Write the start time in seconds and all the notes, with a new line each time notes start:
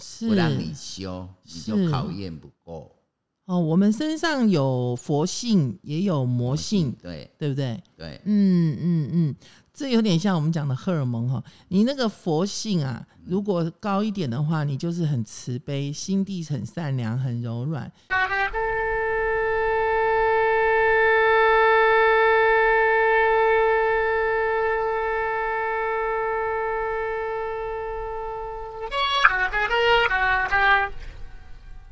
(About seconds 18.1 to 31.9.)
18.10 F#4
18.28 G4
18.53 A4
28.90 C#5
29.28 F#4
29.52 G#4
29.69 A#4
30.09 F#4
30.50 G4